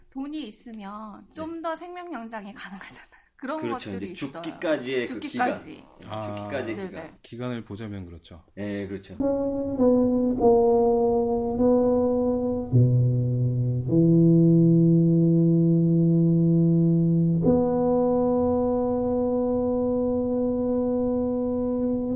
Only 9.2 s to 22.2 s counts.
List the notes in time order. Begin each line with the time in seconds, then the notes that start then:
9.20 C#4
9.78 B3
10.40 A#3
11.58 B3
12.71 B2
13.88 E3
17.45 B3